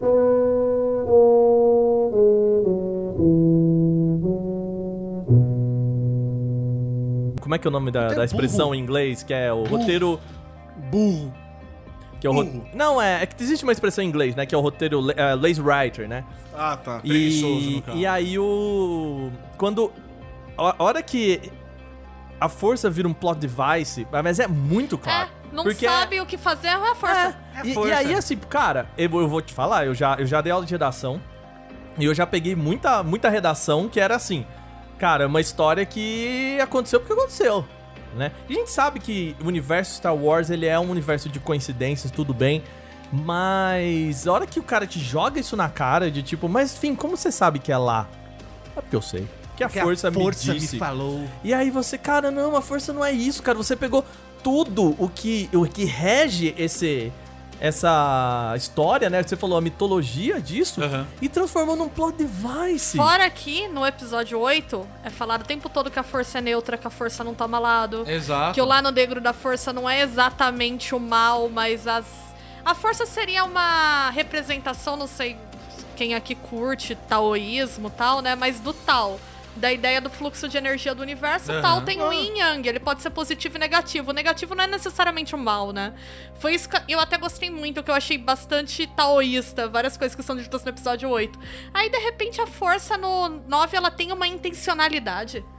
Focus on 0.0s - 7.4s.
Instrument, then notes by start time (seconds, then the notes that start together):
tuba
0.01 B3
1.06 A#3
2.11 G#3
2.63 F#3
3.17 E3
4.22 F#3
5.28 B2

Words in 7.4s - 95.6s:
Como é que é o nome da, da expressão em inglês? Que é o roteiro. Burro. Que é o. Não, é, é que existe uma expressão em inglês, né? Que é o roteiro é, lazy writer, né? Ah, tá. Preguiçoso, no E, caso. e aí o. Quando. A hora que a força vira um plot device, mas é muito claro. É, não Porque sabe o que fazer, é a força. e, e força. aí, assim, cara, eu, eu vou te falar, eu já, eu já dei aula de redação. E eu já peguei muita, muita redação que era assim. Cara, uma história que aconteceu porque aconteceu. Né? E a gente sabe que o universo Star Wars ele é um universo de coincidências, tudo bem. Mas a hora que o cara te joga isso na cara, de tipo, mas enfim, como você sabe que é lá? É porque eu sei. Que a força, a força me disse. me falou. E aí você, cara, não, a força não é isso, cara. Você pegou tudo o que, o que rege esse essa história, né? que Você falou a mitologia disso Aham. e transformou num plot device. Fora que, no episódio 8, é falado o tempo todo que a força é neutra, que a força não toma lado. Exato. Que o lado negro da força não é exatamente o mal, mas as. A força seria uma representação, não sei quem aqui curte taoísmo e tal, né? Mas do tal. Da ideia do fluxo de energia do universo, o Aham. tal tem o yin e yang, ele pode ser positivo e negativo. O negativo não é necessariamente o mal, né? Foi isso que eu até gostei muito, que eu achei bastante taoísta, várias coisas que são ditas no episódio 8. Aí, de repente, a força no 9 ela tem uma intencionalidade.